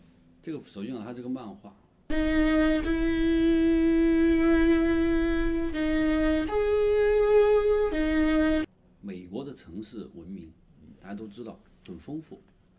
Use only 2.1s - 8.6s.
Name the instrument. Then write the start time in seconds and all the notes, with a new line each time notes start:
viola
2.10 D#4
2.84 E4
5.73 D#4
6.48 G#4
7.91 D#4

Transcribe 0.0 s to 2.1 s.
这个首先啊，它这个漫画，